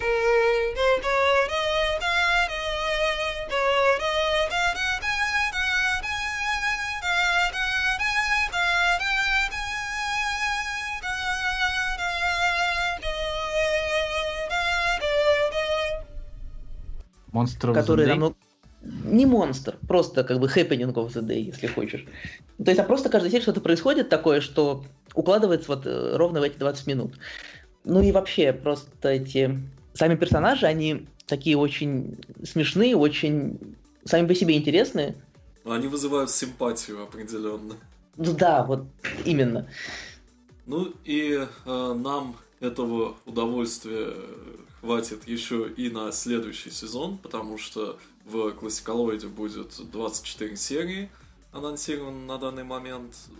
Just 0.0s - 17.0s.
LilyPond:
\new Staff \with { instrumentName = "violin" } { \time 4/4 \tempo 4 = 120 ais'4. c''8 cis''4 dis''4 | f''4 dis''2 cis''4 | dis''4 f''8 fis''8 gis''4 fis''4 | gis''2 f''4 fis''4 |
gis''4 f''4 g''4 gis''4~ | gis''2 fis''2 | f''2 dis''2~ | dis''4 f''4 d''4 dis''4 | }